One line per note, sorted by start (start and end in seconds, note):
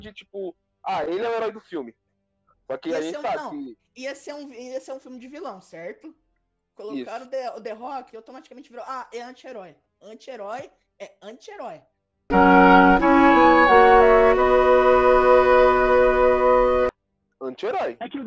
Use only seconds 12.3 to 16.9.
12.30 13.00 F#3
12.30 12.98 C#4
12.30 12.99 A#4
12.30 12.98 F#5
12.98 13.33 C#4
12.98 13.66 E4
12.98 14.36 C#5
12.98 13.67 G#5
13.33 13.67 B3
13.67 14.36 A#3
13.67 16.89 F#4
13.67 14.00 F#5
14.00 14.34 E5
14.36 16.89 B3
14.36 16.89 B4
14.36 16.89 D#5